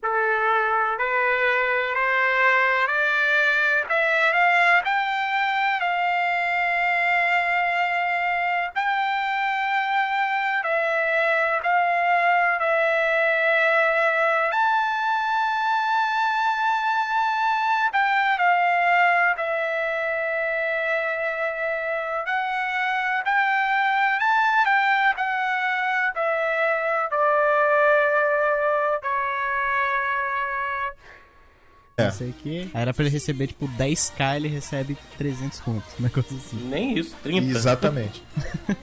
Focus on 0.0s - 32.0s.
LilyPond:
\new Staff \with { instrumentName = "trumpet" } { \time 4/4 \tempo 4 = 62 a'4 b'4 c''4 d''4 | e''8 f''8 g''4 f''2~ | f''4 g''2 e''4 | f''4 e''2 a''4~ |
a''2~ a''8 g''8 f''4 | e''2. fis''4 | g''4 a''8 g''8 fis''4 e''4 | d''2 cis''2 | }